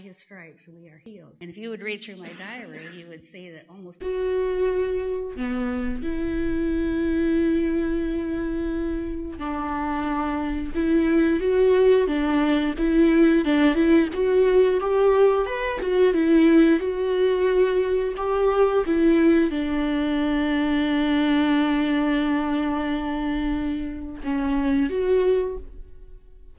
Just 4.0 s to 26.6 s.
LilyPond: \new Staff \with { instrumentName = "viola" } { \time 4/4 \tempo 4 = 89 fis'2 b4 e'4~ | e'1 | d'2 e'4 fis'4 | d'4 e'4 d'8 e'8 fis'4 |
g'4 b'8 fis'8 e'4 fis'4~ | fis'4 g'4 e'4 d'4~ | d'1~ | d'2 cis'4 fis'4 | }